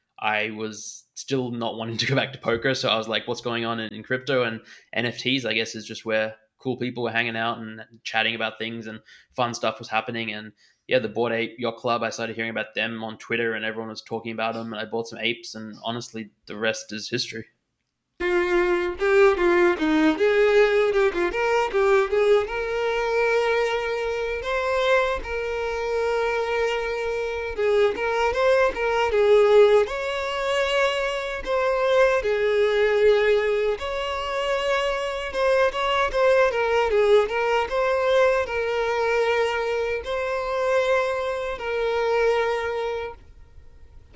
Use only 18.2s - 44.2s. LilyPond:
\new Staff \with { instrumentName = "violin" } { \time 4/4 \tempo 4 = 77 f'4 g'8 f'8 dis'8 gis'4 g'16 f'16 | ais'8 g'8 gis'8 ais'2~ ais'8 | c''4 ais'2. | gis'8 ais'8 c''8 ais'8 gis'4 cis''4~ |
cis''4 c''4 gis'2 | cis''2 c''8 cis''8 c''8 ais'8 | gis'8 ais'8 c''4 ais'2 | c''2 ais'2 | }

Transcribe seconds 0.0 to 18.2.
I was still not wanting to go back to poker. So I was like, what's going on in, in crypto and NFTs, I guess, is just where cool people were hanging out and chatting about things and fun stuff was happening. And yeah, the Bored Ape Yacht Club, I started hearing about them on Twitter and everyone was talking about them. And I bought some apes, and honestly, the rest is history.